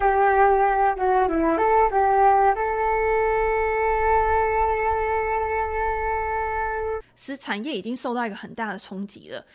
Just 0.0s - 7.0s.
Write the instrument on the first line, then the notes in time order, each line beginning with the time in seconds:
flute
0.00 G4
0.96 F#4
1.28 E4
1.57 A4
1.90 G4
2.55 A4